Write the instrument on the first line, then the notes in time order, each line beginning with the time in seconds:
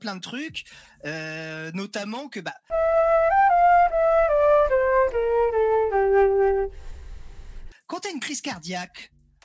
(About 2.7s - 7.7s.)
flute
2.70 E5
3.30 G5
3.49 F5
3.90 E5
4.28 D5
4.69 C5
5.12 A#4
5.51 A4
5.90 G4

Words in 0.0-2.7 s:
plein de trucs, euh, notamment que bah